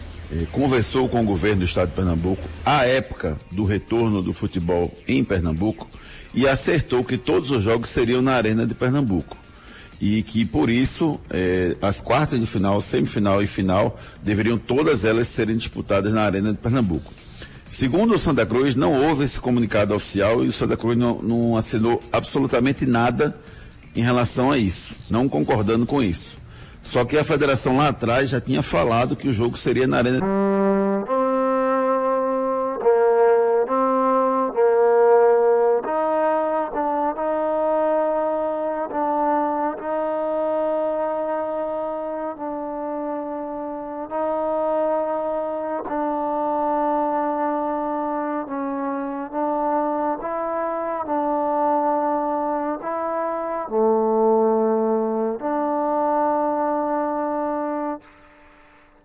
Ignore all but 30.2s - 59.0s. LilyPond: \new Staff \with { instrumentName = "trombone" } { \time 4/4 \tempo 4 = 69 g4 c'2 ais4 | c'4 ais4. dis'4 d'8 | dis'2 d'4 dis'4~ | dis'2 d'2 |
dis'2 d'2~ | d'4 cis'4 d'4 e'4 | d'2 e'4 a4~ | a4 d'2. | }